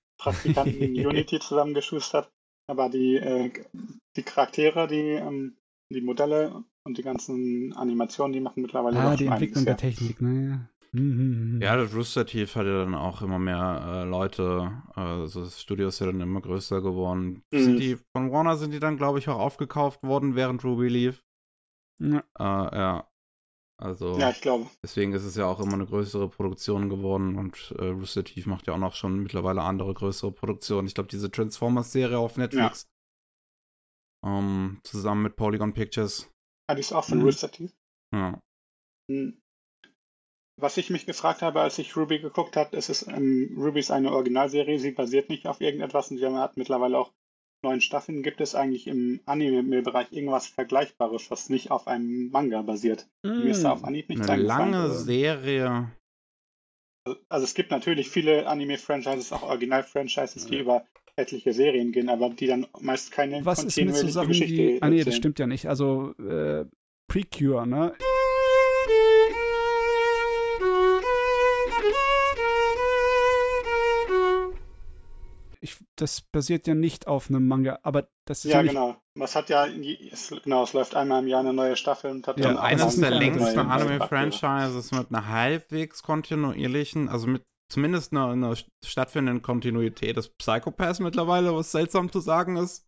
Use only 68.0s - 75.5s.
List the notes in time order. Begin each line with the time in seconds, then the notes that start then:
68.00 C5
68.86 A4
69.32 A#4
70.59 F#4
71.02 B4
71.70 A#4
71.81 G#4
71.92 C#5
72.36 A#4
72.76 B4
73.63 A#4
74.08 F#4